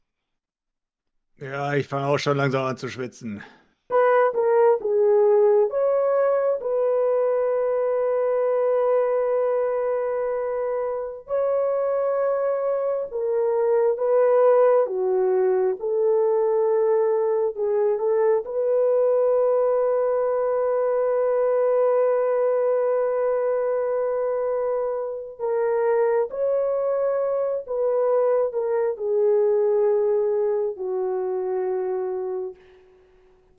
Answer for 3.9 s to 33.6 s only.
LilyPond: \new Staff \with { instrumentName = "horn" } { \time 4/4 \tempo 4 = 67 b'8 ais'8 gis'4 cis''4 b'4~ | b'1~ | b'16 cis''2 ais'4 b'8.~ | b'16 fis'4 a'2 gis'8 a'16~ |
a'16 b'2.~ b'8.~ | b'1 | ais'4 cis''4. b'4 ais'8 | gis'2 fis'2 | }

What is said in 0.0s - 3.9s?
Ja, ich fange auch schon langsam an zu schwitzen.